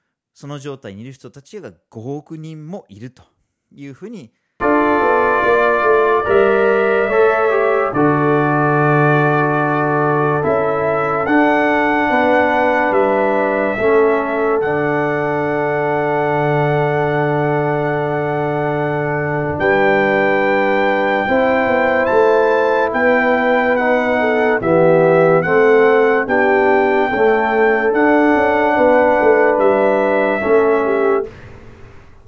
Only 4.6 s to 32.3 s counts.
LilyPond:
<<
  \new Staff \with { instrumentName = "trumpet" } { \time 4/4 \tempo 4 = 72 d''2 e''2 | d''2. e''4 | fis''2 e''2 | fis''1~ |
fis''2 g''2~ | g''4 a''4 g''4 fis''4 | e''4 fis''4 g''2 | fis''2 e''2 | }
  \new Staff \with { instrumentName = "horn" } { \time 4/4 a'4 d''2 cis''4 | a'1~ | a'4 b'2 a'4~ | a'1~ |
a'2 b'2 | c''2 b'4. a'8 | g'4 a'4 g'4 a'4~ | a'4 b'2 a'8 g'8 | }
  \new Staff \with { instrumentName = "trombone" } { \time 4/4 f'2 ais'4 a'8 g'8 | fis'2. e'4 | d'2. cis'4 | d'1~ |
d'1 | e'2. dis'4 | b4 c'4 d'4 a4 | d'2. cis'4 | }
  \new Staff \with { instrumentName = "tuba" } { \time 4/4 d'8 b8 ais8 a8 g4 a4 | d2. cis'4 | d'4 b4 g4 a4 | d1~ |
d2 g2 | c'8 b8 a4 b2 | e4 a4 b4 cis'4 | d'8 cis'8 b8 a8 g4 a4 | }
>>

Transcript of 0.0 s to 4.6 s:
その状態にいる人たちが5億人もいると いうふうに、